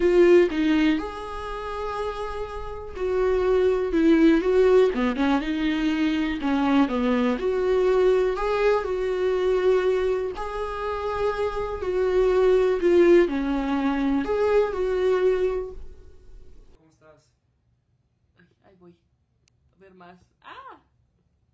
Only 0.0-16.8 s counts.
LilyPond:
\new Staff \with { instrumentName = "viola" } { \time 4/4 \tempo 4 = 122 f'4 dis'4 gis'2~ | gis'2 fis'2 | e'4 fis'4 b8 cis'8 dis'4~ | dis'4 cis'4 b4 fis'4~ |
fis'4 gis'4 fis'2~ | fis'4 gis'2. | fis'2 f'4 cis'4~ | cis'4 gis'4 fis'2 | }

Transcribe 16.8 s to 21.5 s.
¿Cómo estás? Ay, ahí voy. A ver más. ¡Ah!